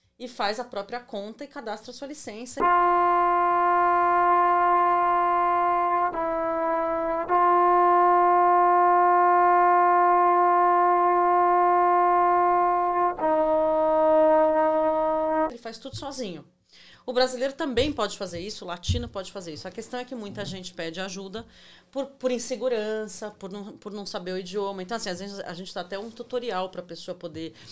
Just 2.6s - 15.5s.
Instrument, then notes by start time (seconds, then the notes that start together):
trombone
2.60 F4
6.12 E4
7.27 F4
13.20 D#4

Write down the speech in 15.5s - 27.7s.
Ele faz tudo sozinho. O brasileiro também pode fazer isso, o latino pode fazer isso. A questão é que muita gente pede ajuda por, por insegurança, por não, por não saber o idioma. Então, assim, às vezes a gente dá até um tutorial para a pessoa poder